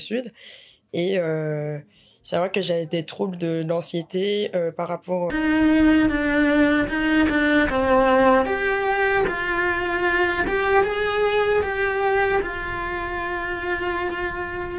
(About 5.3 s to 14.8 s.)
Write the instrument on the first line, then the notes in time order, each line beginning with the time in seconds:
cello
5.30 D#4
6.09 D4
6.88 D#4
7.29 D4
7.69 C4
8.45 G4
9.27 F4
10.47 G4
10.83 G#4
11.62 G4
12.42 F4